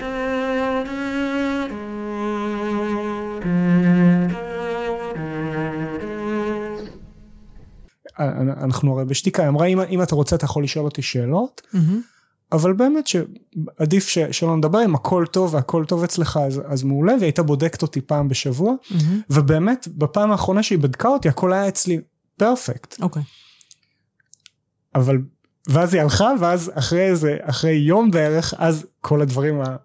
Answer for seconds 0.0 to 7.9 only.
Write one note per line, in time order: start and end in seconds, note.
0.00 0.86 C4
0.86 1.69 C#4
1.69 3.41 G#3
3.43 4.29 F3
4.31 5.14 A#3
5.14 5.99 D#3
5.99 6.85 G#3